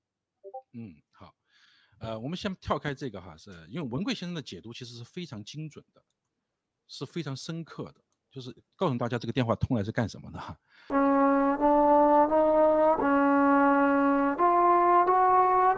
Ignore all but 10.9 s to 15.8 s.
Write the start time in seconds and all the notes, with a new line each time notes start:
10.90 C#4
11.58 D4
12.28 D#4
13.00 C#4
14.37 F4
15.06 F#4